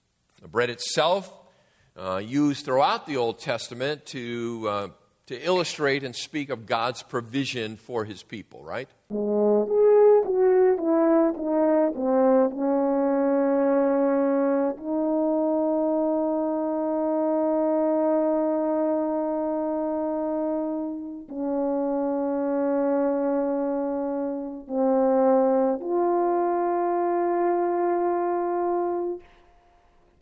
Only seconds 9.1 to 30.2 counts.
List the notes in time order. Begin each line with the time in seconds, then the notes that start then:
9.10 G#3
9.66 G#4
10.25 F#4
10.77 E4
11.36 D#4
11.95 C4
12.50 C#4
14.77 D#4
21.29 C#4
24.67 C4
25.80 F4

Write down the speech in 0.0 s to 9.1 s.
The bread itself, uh, used throughout the Old Testament to, uh, to illustrate and speak of God's provision for his people, right?